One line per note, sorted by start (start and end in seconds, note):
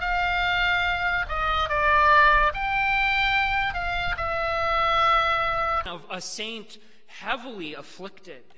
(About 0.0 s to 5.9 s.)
0.00 1.25 F5
1.28 1.69 D#5
1.69 2.52 D5
2.53 3.73 G5
3.73 4.15 F5
4.17 5.83 E5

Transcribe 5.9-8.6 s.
of a saint heavily afflicted